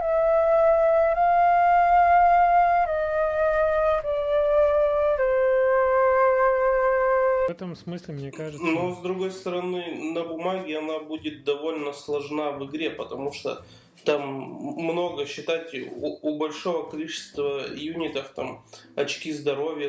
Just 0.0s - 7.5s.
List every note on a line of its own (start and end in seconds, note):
0.00 1.14 E5
1.14 2.85 F5
2.85 4.01 D#5
4.02 5.18 D5
5.18 7.48 C5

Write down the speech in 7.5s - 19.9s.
этом смысле, мне кажется... Но, с другой стороны, на бумаге она будет довольно сложна в игре, потому что там много считать у, у большого количества юнитов там очки здоровья